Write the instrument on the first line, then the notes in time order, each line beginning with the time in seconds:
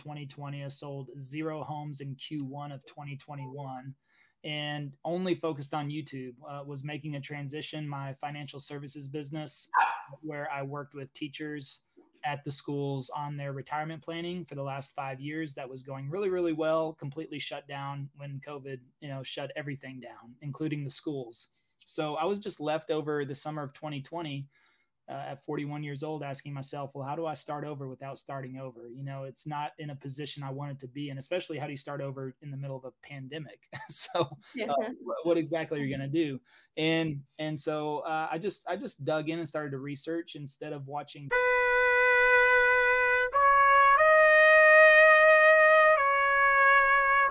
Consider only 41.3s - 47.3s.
trumpet
41.31 B4
43.32 C#5
43.97 D#5
45.96 C#5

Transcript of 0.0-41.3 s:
2020. I sold zero homes in Q1 of 2021 and only focused on YouTube. Uh, was making a transition, my financial services business, where I worked with teachers at the schools on their retirement planning for the last five years. That was going really, really well. Completely shut down when COVID, you know, shut everything down, including the schools. So I was just left over the summer of 2020 uh, at 41 years old asking myself, well, how do I start over without starting over? You know, it's not in a position I wanted to be in, especially how do you start over in the middle of a pandemic? so yeah. uh, what exactly are you going to do? And, and so uh, I just, I just dug in and started to research instead of watching